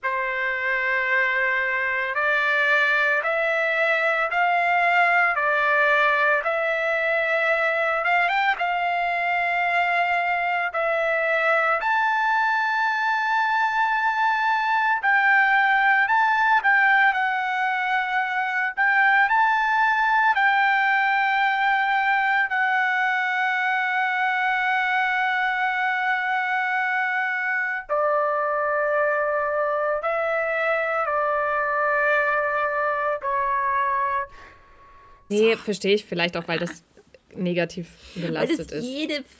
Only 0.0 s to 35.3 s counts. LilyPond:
\new Staff \with { instrumentName = "trumpet" } { \time 4/4 \tempo 4 = 56 c''2 d''4 e''4 | f''4 d''4 e''4. f''16 g''16 | f''2 e''4 a''4~ | a''2 g''4 a''8 g''8 |
fis''4. g''8 a''4 g''4~ | g''4 fis''2.~ | fis''2 d''2 | e''4 d''2 cis''4 | }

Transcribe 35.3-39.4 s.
Nee, verstehe ich vielleicht auch, weil das negativ belastet ist. Jede,